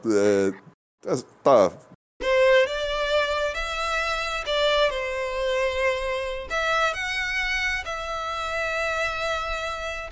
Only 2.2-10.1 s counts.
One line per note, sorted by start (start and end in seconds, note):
2.21 2.66 C5
2.66 3.54 D5
3.54 4.44 E5
4.46 4.89 D5
4.89 6.48 C5
6.50 6.93 E5
6.93 7.83 F#5
7.85 10.10 E5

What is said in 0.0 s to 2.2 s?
é, tá.